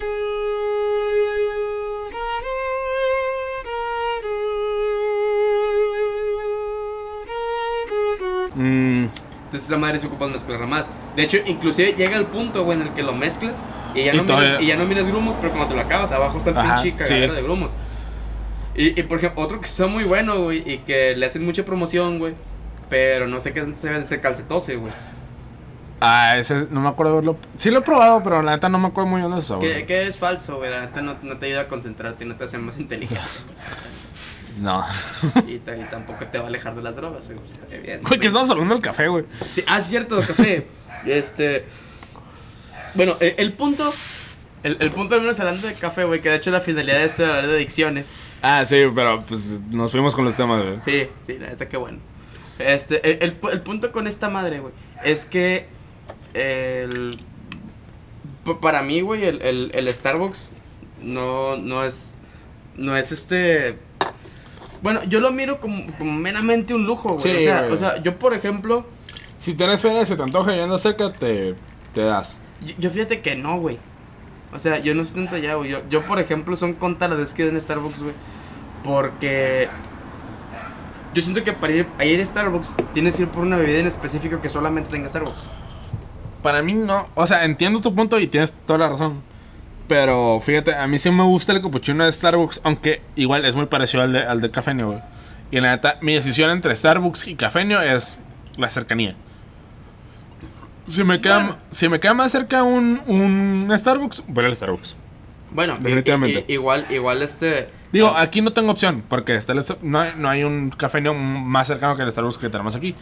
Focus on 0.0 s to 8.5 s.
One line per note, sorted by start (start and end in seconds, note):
0.00 2.10 G#4
2.12 2.42 A#4
2.42 3.64 C5
3.64 4.22 A#4
4.22 7.25 G#4
7.27 7.87 A#4
7.89 8.19 G#4
8.19 8.50 F#4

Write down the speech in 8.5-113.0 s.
Mm, Entonces esa madre se ocupa mezclarla más. De hecho, inclusive llega el punto, güey, en el que lo mezclas y ya, Y no, miras, y ya no miras grumos, pero cuando te lo acabas, abajo está el Ajá, pinche cagadero sí. de grumos. Y, y, por ejemplo, otro que está muy bueno, güey, y que le hacen mucha promoción, güey, pero no sé qué se ese calcetose, güey. ah, ese no me acuerdo verlo. Sí lo he probado, pero la neta no me acuerdo muy bien de eso, Que, güey. que es falso, güey, la neta no, no te ayuda a concentrarte no te hace más inteligente. No. y, ta- y tampoco te va a alejar de las drogas, güey. Güey, que estamos hablando del café, güey. Sí, ah, es cierto, café. este. Bueno, eh, el, punto. El, el punto, al menos hablando de café, güey, que de hecho la finalidad de esto hablar de adicciones. Ah, sí, pero pues nos fuimos con los temas, güey. Sí, sí, la neta, qué bueno. Este, el, el pu- el punto con esta madre, güey, es que. El. Para mí, güey, el, el, el Starbucks no, no es. No es este. Bueno, yo lo miro como, como meramente un lujo, güey. Sí, o, sea, güey. o sea, yo, por ejemplo. Si tienes feria y se te antoja y andas cerca, te, te das. Yo, yo fíjate que no, güey. O sea, yo no estoy tanto allá, güey. Yo, yo, por ejemplo, son contadas las veces que en Starbucks, güey. Porque yo siento que para ir a ir a Starbucks tienes que ir por una bebida en específico que solamente tenga Starbucks. Para mí no. O sea, entiendo tu punto y tienes toda la razón. Pero fíjate, a mí sí me gusta el cappuccino de Starbucks, aunque igual es muy parecido al de, al de Cafenio, güey. Y la neta, mi decisión entre Starbucks y Cafenio es la cercanía. Si me queda, Bueno. si me queda más cerca un, un Starbucks, voy al Starbucks. Bueno, Definitivamente. i- igual, igual este. Digo, ah, aquí no tengo opción, porque está el no, hay, no hay un Cafenio más cercano que el Starbucks que tenemos aquí.